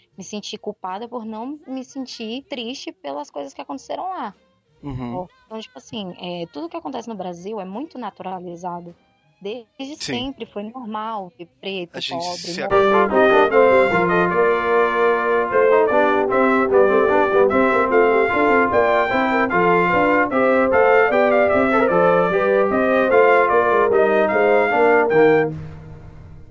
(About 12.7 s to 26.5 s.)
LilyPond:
<<
  \new Staff \with { instrumentName = "trumpet" } { \time 4/4 \tempo 4 = 150 d''4 dis''4 f''4. dis''8 | d''2. c''4 | d''4 e''4 d''2 | e''4 f''2 g''4~ |
g''4 f''2 e''4 | f''4 g''8 f''8 e''4 d''4~ | d''4 dis''4 f''4 d''4 | dis''4 f''2 g''4 | }
  \new Staff \with { instrumentName = "horn" } { \time 4/4 ais'8 a'8 g'4 c''4 ais'8 a'8 | ais'2. c''4 | g'1~ | g'4 f'8 g'8 a'4 d''4 |
c''8 ais'8 a'4 b'4 c''4~ | c''4 d''4. c''4. | b'4 c''2 ais'4~ | ais'4 c''4 ais'2 | }
  \new Staff \with { instrumentName = "trombone" } { \time 4/4 g'8 f'8 dis'8 d'8 c'4 f'4~ | f'2.~ f'8 dis'8 | d'4 c'4 b8 c'8 d'8 b8 | c'2 f'2 |
e'4 f'2 g'4 | a'4 g'4. a'16 ais'16 a'4 | g'2 f'2 | dis'2 d'4 ais4 | }
  \new Staff \with { instrumentName = "tuba" } { \time 4/4 g4 c'8 ais8 a8 g8 f4 | ais2. a4 | b4 c'4 g8 a8 b8 g8 | c'8 ais8 a4 d'8 c'8 ais4 |
c'4 f4 d'4 c'4 | a4 b4 c'4 f4 | g4 c'4 a4 ais8 gis8 | g4 gis4 ais4 dis4 | }
>>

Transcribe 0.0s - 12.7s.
me sentir culpada por não me sentir triste pelas coisas que aconteceram lá. Uhum. Então, tipo assim, é, tudo que acontece no Brasil é muito naturalizado. Desde Sim. sempre foi normal ver preto, A gente pobre, se morrendo.